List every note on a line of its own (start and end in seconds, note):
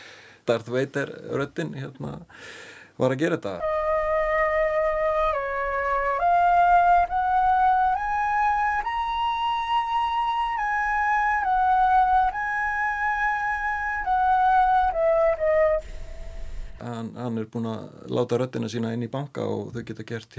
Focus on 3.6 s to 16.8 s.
3.60 5.33 D#5
5.33 6.19 C#5
6.19 7.06 F5
7.08 7.95 F#5
7.95 8.82 G#5
8.83 10.57 A#5
10.57 11.43 G#5
11.43 12.30 F#5
12.31 14.04 G#5
14.04 14.91 F#5
14.92 15.35 E5
15.37 15.81 D#5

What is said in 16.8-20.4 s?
Hann, hann er búin að láta röddina sína inn í banka og þau geta gert